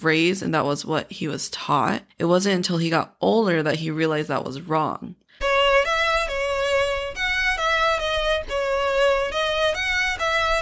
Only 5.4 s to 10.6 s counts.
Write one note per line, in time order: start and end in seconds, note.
5.41 5.84 C#5
5.84 6.28 E5
6.28 7.15 C#5
7.15 7.57 F#5
7.57 7.99 E5
7.99 8.42 D#5
8.49 9.31 C#5
9.31 9.74 D#5
9.74 10.17 F#5
10.19 10.62 E5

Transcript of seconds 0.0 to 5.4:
raised and that was what he was taught. It wasn't until he got older that he realized that was wrong.